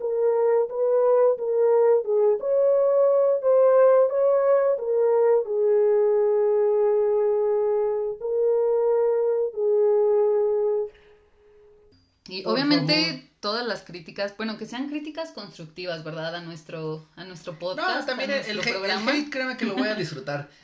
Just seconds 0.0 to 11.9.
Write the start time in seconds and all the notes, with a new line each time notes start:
0.00 A#4
0.69 B4
1.38 A#4
2.04 G#4
2.40 C#5
3.42 C5
4.09 C#5
4.78 A#4
5.45 G#4
8.20 A#4
9.53 G#4